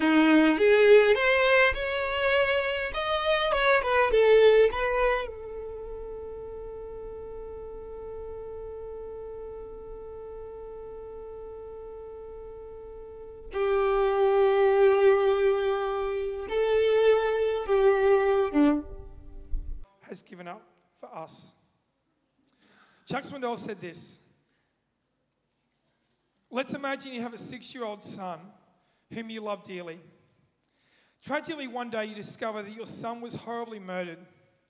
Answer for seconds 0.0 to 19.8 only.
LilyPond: \new Staff \with { instrumentName = "violin" } { \time 4/4 \tempo 4 = 102 dis'4 gis'4 c''4 cis''4~ | cis''4 dis''4 cis''8 b'8 a'4 | b'4 a'2.~ | a'1~ |
a'1~ | a'2. g'4~ | g'1 | a'2 g'4. d'8 | }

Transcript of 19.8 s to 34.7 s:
has given up for us. Chuck Swindoll said this Let's imagine you have a six year old son whom you love dearly. Tragically, one day you discover that your son was horribly murdered.